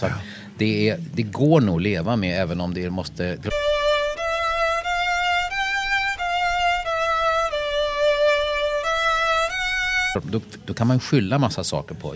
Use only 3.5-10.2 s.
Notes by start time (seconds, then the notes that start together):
3.50 D5
4.17 E5
4.83 F5
5.50 G5
6.18 F5
6.84 E5
7.50 D5
8.83 E5
9.49 F#5